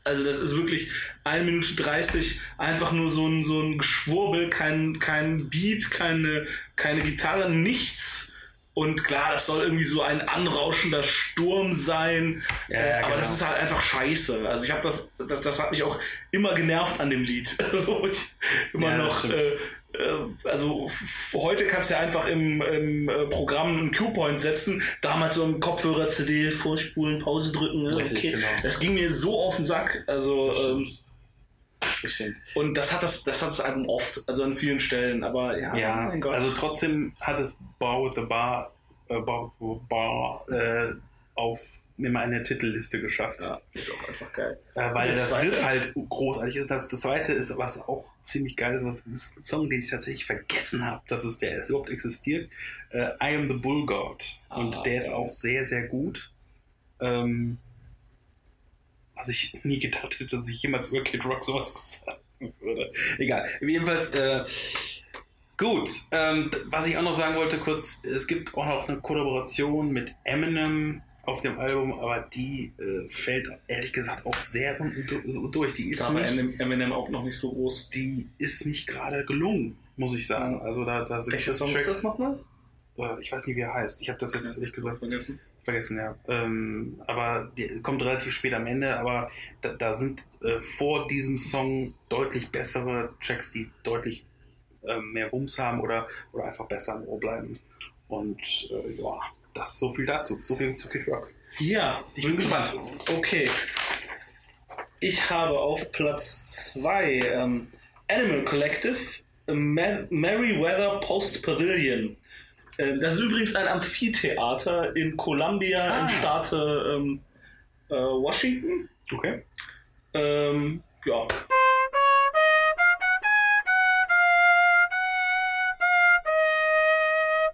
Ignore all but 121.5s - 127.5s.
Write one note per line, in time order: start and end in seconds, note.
121.50 121.92 C5
121.93 122.33 C#5
122.33 122.76 D#5
122.77 122.99 F5
123.00 123.21 F#5
123.22 123.65 G#5
123.65 124.08 F#5
124.08 124.90 F5
124.90 125.76 F#5
125.80 126.22 F5
126.25 127.53 D#5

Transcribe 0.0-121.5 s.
Also das ist wirklich eine Minute 30 einfach nur so ein, so ein Geschwurbel, kein, kein Beat, keine, keine Gitarre, nichts. Und klar, das soll irgendwie so ein anrauschender Sturm sein, Ja, äh, ja, aber genau. das ist halt einfach scheiße. Also ich habe das, das, das hat mich auch immer genervt an dem Lied. Also ich immer Ja, noch äh, äh, also heute kannst du ja einfach im, im äh, Programm einen Q-Point setzen, damals so ein Kopfhörer-CD vorspulen, Pause drücken. Ne? Richtig, okay. genau. Das ging mir so auf den Sack. Also ähm, Das stimmt. und das hat das, das hat das Album oft, also an vielen Stellen. Aber ja, Ja, mein Gott. also trotzdem hat es Bar with the Bar, äh, Bar, with the Bar äh, auf immer eine Titelliste geschafft. ja, ist auch einfach geil. Äh, weil das zweite? Riff halt großartig ist. Das, das zweite ist, was auch ziemlich geil ist, was ist ein Song, den ich tatsächlich vergessen habe, dass es der überhaupt existiert. Äh, I Am the Bull God. Und Ah, der ist geil. auch sehr, sehr gut. Ähm, was ich nie gedacht hätte, dass ich jemals über Kid Rock sowas sagen würde. Egal. Jedenfalls, äh, gut. Ähm, was ich auch noch sagen wollte, kurz, es gibt auch noch eine Kollaboration mit Eminem auf dem Album, aber die äh, fällt ehrlich gesagt auch sehr unten durch. Die ist nicht, Eminem auch noch nicht so groß. die ist nicht gerade gelungen, muss ich sagen. Also da, da sind Welcher Song ist das nochmal? Äh, Ich weiß nicht, wie er heißt. Ich habe das jetzt ehrlich gesagt Vergessen. Vergessen, ja. Ähm, aber die kommt relativ spät am Ende, aber da, da sind äh, vor diesem Song deutlich bessere Tracks, die deutlich äh, mehr Wumms haben oder, oder einfach besser im Ohr bleiben. Und äh, ja, das so viel dazu. So viel zu Kid Rock. Ja, Ich bin gespannt. Okay. Ich habe auf Platz 2 ähm, Animal Collective, Merryweather Post Pavilion. Äh, das ist übrigens ein Amphitheater in Columbia Ah. im Staate ähm, äh, Washington. Okay. Ähm, ja,